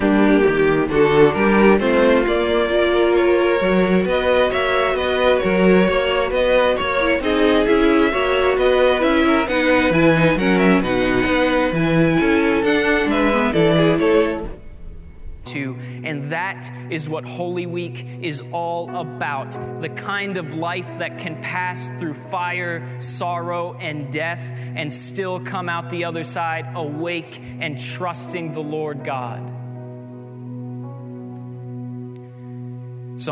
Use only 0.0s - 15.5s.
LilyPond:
<<
  \new Staff \with { instrumentName = "violin" } { \time 4/4 \tempo 4 = 133 g'2 a'4 ais'4 | c''4 d''2 cis''4~ | cis''4 dis''4 e''4 dis''4 | cis''2 dis''4 cis''4 |
dis''4 e''2 dis''4 | e''4 fis''4 gis''4 fis''8 e''8 | fis''2 gis''2 | fis''4 e''4 d''4 cis''4 | }
  \new Staff \with { instrumentName = "violin" } { \time 4/4 d'4 g'4 fis'4 g'4 | f'2 ais'2~ | ais'4 b'4 cis''4 b'4 | ais'4 cis''4 b'4 cis''4 |
gis'2 cis''4 b'4~ | b'8 ais'8 b'2 ais'4 | b'2. a'4~ | a'4 b'4 a'8 gis'8 a'4 | }
  \new Staff \with { instrumentName = "viola" } { \time 4/4 ais2 d'2 | c'4 ais4 f'2 | fis'1~ | fis'2.~ fis'8 e'8 |
dis'4 e'4 fis'2 | e'4 dis'4 e'8 dis'8 cis'4 | dis'2 e'2 | d'4. b8 e'2 | }
  \new Staff \with { instrumentName = "cello" } { \time 4/4 g4 dis4 d4 g4 | a4 ais2. | fis4 b4 ais4 b4 | fis4 ais4 b4 ais4 |
c'4 cis'4 ais4 b4 | cis'4 b4 e4 fis4 | b,4 b4 e4 cis'4 | d'4 gis4 e4 a4 | }
>>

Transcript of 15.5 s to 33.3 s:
to. And that is what Holy Week is all about the kind of life that can pass through fire, sorrow, and death and still come out the other side awake and trusting the Lord God. So